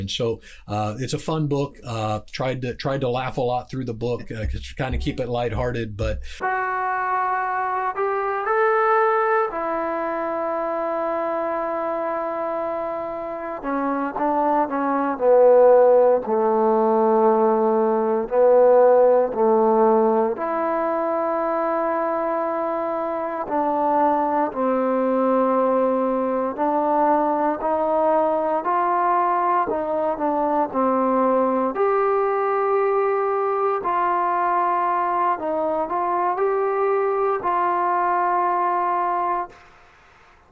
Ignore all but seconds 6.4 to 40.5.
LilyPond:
\new Staff \with { instrumentName = "trombone" } { \time 4/4 \tempo 4 = 58 fis'4. g'8 a'4 e'4~ | e'2. cis'8 d'8 | cis'8 b4 a2 b8~ | b8 a4 e'2~ e'8~ |
e'8 d'4 c'2 d'8~ | d'8 dis'4 f'4 dis'8 d'8 c'8~ | c'8 g'2 f'4. | dis'8 f'8 g'4 f'2 | }